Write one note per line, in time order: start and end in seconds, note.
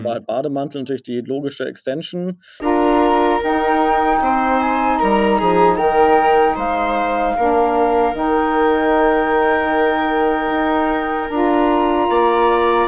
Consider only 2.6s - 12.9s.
2.60 3.39 D4
2.60 3.39 F4
2.60 4.20 A#4
2.60 3.42 A#5
3.41 7.36 D#4
3.41 4.21 D#4
3.41 4.59 G5
4.21 5.00 C4
4.21 4.99 C5
4.59 4.97 G#5
4.97 5.41 G3
4.97 5.38 A#4
4.97 5.76 A#5
5.38 5.79 F3
5.38 5.77 G#4
5.77 6.56 D#3
5.77 6.55 A#4
5.77 6.56 G5
6.55 7.35 G#3
6.55 7.34 C5
6.55 8.16 F5
7.36 8.13 A#3
7.36 8.12 D4
7.36 12.10 A#4
8.12 10.50 D#3
8.12 11.28 D#4
8.12 11.29 G5
10.50 11.29 D#4
11.29 12.09 D4
11.29 12.88 F4
11.29 12.87 A#5
12.09 12.88 A#3
12.09 12.88 D5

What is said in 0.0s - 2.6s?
da war halt Bademantel natürlich die logische Extension.